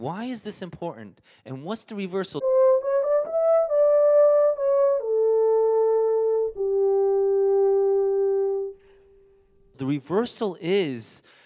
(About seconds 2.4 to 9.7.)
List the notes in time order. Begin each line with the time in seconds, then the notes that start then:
2.40 C5
2.81 C#5
3.03 D5
3.25 E5
3.69 D5
4.56 C#5
4.99 A4
6.55 G4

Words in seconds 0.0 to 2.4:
Why is this important? And what's the reversal?